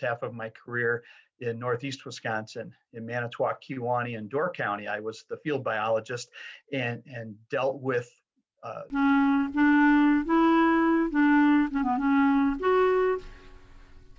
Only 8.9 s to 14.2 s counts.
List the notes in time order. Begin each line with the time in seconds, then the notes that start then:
8.90 C#4
9.53 D4
10.25 E4
11.10 D4
11.70 C#4
11.83 B3
11.97 C#4
12.59 F#4